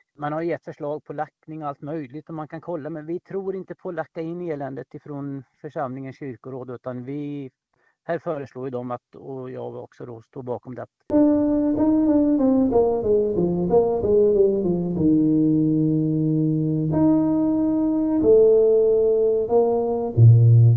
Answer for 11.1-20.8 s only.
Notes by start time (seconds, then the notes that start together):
11.10 D4
11.77 D#4
12.06 D4
12.38 C4
12.71 A#3
13.02 G#3
13.36 F3
13.69 A#3
14.02 G#3
14.34 G3
14.63 F3
14.96 D#3
16.92 D#4
18.21 A3
19.48 A#3
20.16 A#2